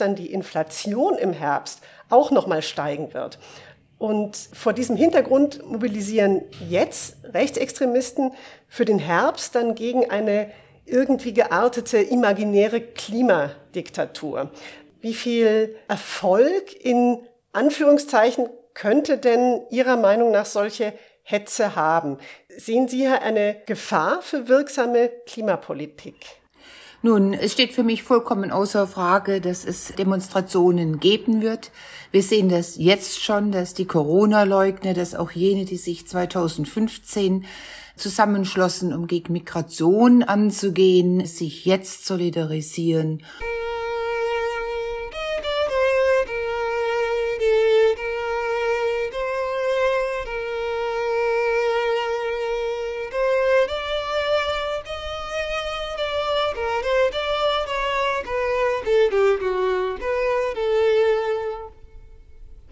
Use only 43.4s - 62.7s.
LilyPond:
\new Staff \with { instrumentName = "violin" } { \time 4/4 \tempo 4 = 105 ais'2. dis''8 d''8 | c''4 ais'2 a'4 | ais'2 c''2 | ais'1~ |
ais'4 c''4 d''2 | dis''2 d''4 ais'8 c''8 | d''4 cis''4 b'4 a'8 g'8 | fis'4 b'4 a'2 | }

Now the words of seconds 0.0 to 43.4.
dann die Inflation im Herbst auch noch mal steigen wird. Und vor diesem Hintergrund mobilisieren jetzt Rechtsextremisten für den Herbst dann gegen eine irgendwie geartete imaginäre Klimadiktatur. Wie viel Erfolg in Anführungszeichen könnte denn Ihrer Meinung nach solche Hetze haben. Sehen Sie hier eine Gefahr für wirksame Klimapolitik? Nun, es steht für mich vollkommen außer Frage, dass es Demonstrationen geben wird. Wir sehen das jetzt schon, dass die Corona-Leugner, dass auch jene, die sich 2015 zusammenschlossen, um gegen Migration anzugehen, sich jetzt solidarisieren